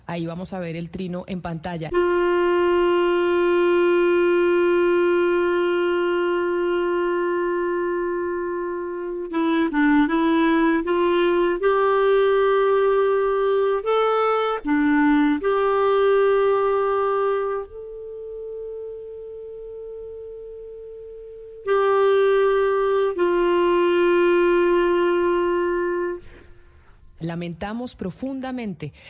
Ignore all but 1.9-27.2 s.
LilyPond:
\new Staff \with { instrumentName = "clarinet" } { \time 4/4 \tempo 4 = 79 f'1~ | f'1~ | f'4.~ f'16 e'8 d'8 e'4 f'16~ | f'8. g'2. a'16~ |
a'8. d'4 g'2~ g'16~ | g'8. a'2.~ a'16~ | a'2 g'2 | f'1 | }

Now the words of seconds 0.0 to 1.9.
Ahí vamos a ver el trino en pantalla.